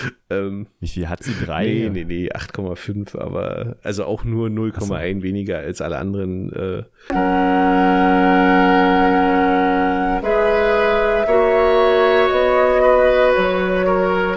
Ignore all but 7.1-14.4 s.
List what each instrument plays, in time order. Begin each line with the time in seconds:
7.10 bassoon F#3, clarinet C#4, oboe A#4, flute F#5
10.21 bassoon G#3, clarinet G#4, oboe B4, flute E5
11.26 bassoon A#3, clarinet F#4, oboe C#5
12.28 bassoon B3, flute D#5
12.82 oboe B4
13.34 bassoon F#3, flute C#5
13.86 oboe A#4